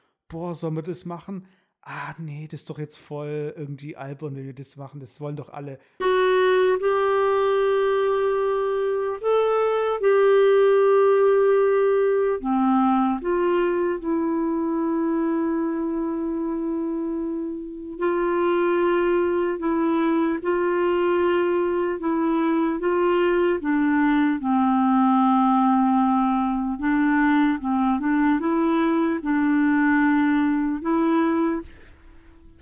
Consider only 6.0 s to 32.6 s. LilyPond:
\new Staff \with { instrumentName = "clarinet" } { \time 4/4 \tempo 4 = 75 fis'4 g'2. | a'4 g'2. | c'4 f'4 e'2~ | e'2. f'4~ |
f'4 e'4 f'2 | e'4 f'4 d'4 c'4~ | c'2 d'4 c'8 d'8 | e'4 d'2 e'4 | }